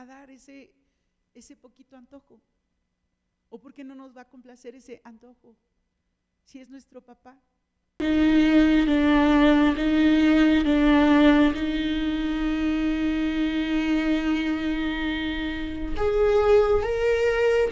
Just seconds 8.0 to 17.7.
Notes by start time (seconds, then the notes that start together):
8.00 D#4
8.87 D4
9.76 D#4
10.65 D4
11.54 D#4
15.96 G#4
16.82 A#4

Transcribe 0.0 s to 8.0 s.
dar ese, ese poquito antojo? ¿O por qué no nos va a complacer ese antojo? Si es nuestro papá